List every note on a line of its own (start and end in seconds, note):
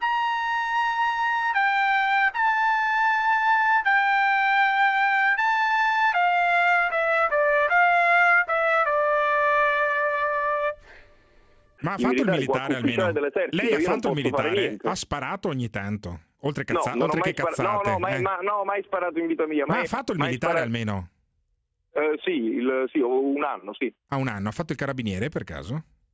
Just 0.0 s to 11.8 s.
0.00 1.53 A#5
1.53 2.30 G5
2.33 3.84 A5
3.84 5.37 G5
5.37 6.13 A5
6.13 6.90 F5
6.91 7.29 E5
7.30 7.69 D5
7.69 8.46 F5
8.48 8.85 E5
8.85 10.78 D5